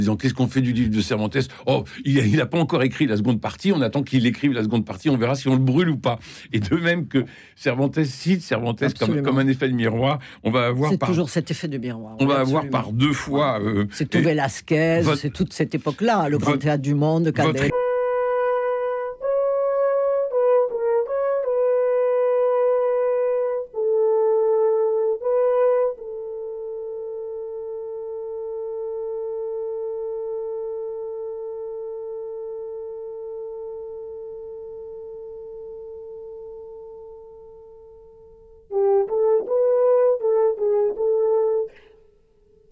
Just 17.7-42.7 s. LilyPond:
\new Staff \with { instrumentName = "horn" } { \time 4/4 \tempo 4 = 80 b'2 cis''4. b'8 | ais'8 cis''8 b'2. | a'2 b'4 a'4~ | a'1~ |
a'1~ | a'1~ | a'1 | g'8 a'8 b'4 a'8 gis'8 a'4 | }